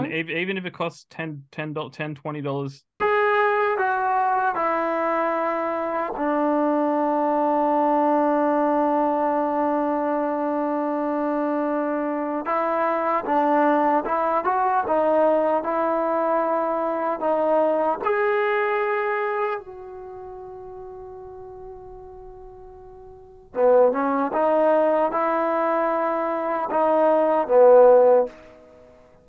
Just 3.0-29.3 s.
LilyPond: \new Staff \with { instrumentName = "trombone" } { \time 4/4 \tempo 4 = 76 gis'4 fis'4 e'2 | d'1~ | d'1 | e'4 d'4 e'8 fis'8 dis'4 |
e'2 dis'4 gis'4~ | gis'4 fis'2.~ | fis'2 b8 cis'8 dis'4 | e'2 dis'4 b4 | }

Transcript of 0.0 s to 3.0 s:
And ev- even if it costs 10 10 10 20 dollars